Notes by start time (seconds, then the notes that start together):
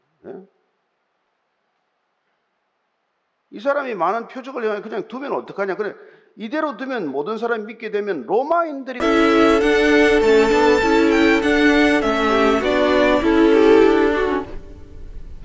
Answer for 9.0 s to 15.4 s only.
9.00 C#4 E4 A4 E5
9.60 D4 F#5
10.21 A3 C#4 A5
10.49 B3 D4
10.82 C#4 E4
11.10 G5
11.42 D4 F#5
12.01 A3 C#4 E5
12.28 G4
12.59 B3 D4 F#4 D5
13.21 C#4 E4 A4
13.52 G4
13.83 D4
14.11 D4 F#4
14.29 C#4